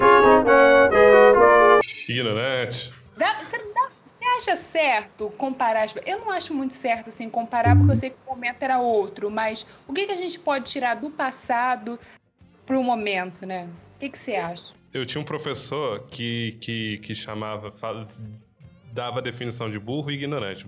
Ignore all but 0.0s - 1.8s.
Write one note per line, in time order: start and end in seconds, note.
0.00 0.21 C#4
0.00 0.23 F4
0.00 0.43 G#4
0.00 0.43 C#5
0.23 0.44 C4
0.23 0.45 D#4
0.44 0.90 A#3
0.44 0.91 C#4
0.44 0.92 C#5
0.44 0.90 F#5
0.90 1.36 G#3
0.90 1.12 G#4
0.90 1.37 B4
0.90 1.36 D#5
1.12 1.33 F#4
1.33 1.81 A#3
1.33 1.79 F4
1.33 1.58 A#4
1.40 1.81 D5
1.58 1.81 G#4